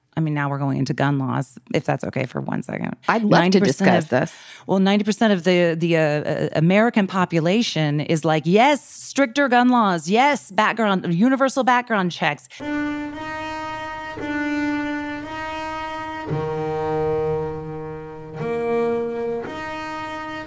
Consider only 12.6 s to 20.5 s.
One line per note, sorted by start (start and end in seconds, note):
12.60 13.13 D4
13.13 14.18 D#4
14.19 15.23 D4
15.23 16.28 D#4
16.30 18.39 D#3
18.39 19.45 A#3
19.45 20.46 D#4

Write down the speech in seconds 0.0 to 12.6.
I mean, now we're going into gun laws, if that's okay for one second. I'd love to discuss of- this. Well, 90% of the, the uh, uh, American population is like, yes, stricter gun laws. Yes, background, universal background checks.